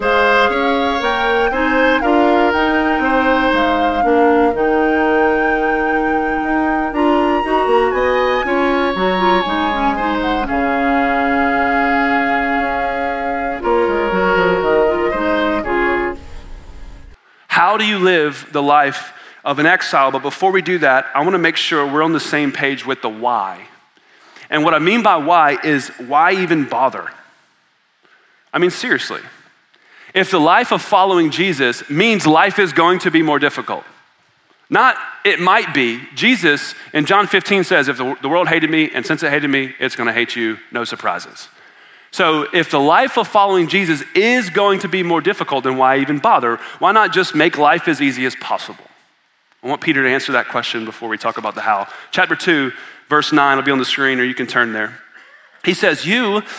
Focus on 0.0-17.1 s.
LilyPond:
<<
  \new Staff \with { instrumentName = "flute" } { \time 4/4 \tempo 4 = 119 f''2 g''4 gis''4 | f''4 g''2 f''4~ | f''4 g''2.~ | g''4.~ g''16 ais''2 gis''16~ |
gis''4.~ gis''16 ais''4 gis''4~ gis''16~ | gis''16 fis''8 f''2.~ f''16~ | f''2. cis''4~ | cis''4 dis''2 cis''4 | }
  \new Staff \with { instrumentName = "oboe" } { \time 4/4 c''4 cis''2 c''4 | ais'2 c''2 | ais'1~ | ais'2.~ ais'8. dis''16~ |
dis''8. cis''2. c''16~ | c''8. gis'2.~ gis'16~ | gis'2. ais'4~ | ais'2 c''4 gis'4 | }
  \new Staff \with { instrumentName = "clarinet" } { \time 4/4 gis'2 ais'4 dis'4 | f'4 dis'2. | d'4 dis'2.~ | dis'4.~ dis'16 f'4 fis'4~ fis'16~ |
fis'8. f'4 fis'8 f'8 dis'8 cis'8 dis'16~ | dis'8. cis'2.~ cis'16~ | cis'2. f'4 | fis'4. f'8 dis'4 f'4 | }
  \new Staff \with { instrumentName = "bassoon" } { \time 4/4 gis4 cis'4 ais4 c'4 | d'4 dis'4 c'4 gis4 | ais4 dis2.~ | dis8. dis'4 d'4 dis'8 ais8 b16~ |
b8. cis'4 fis4 gis4~ gis16~ | gis8. cis2.~ cis16~ | cis4 cis'2 ais8 gis8 | fis8 f8 dis4 gis4 cis4 | }
>>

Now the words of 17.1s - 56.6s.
how do you live the life of an exile? But before we do that, I want to make sure we're on the same page with the why. And what I mean by why is why even bother? I mean, seriously. If the life of following Jesus means life is going to be more difficult, Not it might be. Jesus in John 15 says, if the, world hated me, and since it hated me, it's going to hate you. No surprises. So, if the life of following Jesus is going to be more difficult, then why even bother? Why not just make life as easy as possible? I want Peter to answer that question before we talk about the how. Chapter 2, verse 9 will be on the screen, or you can turn there. He says, You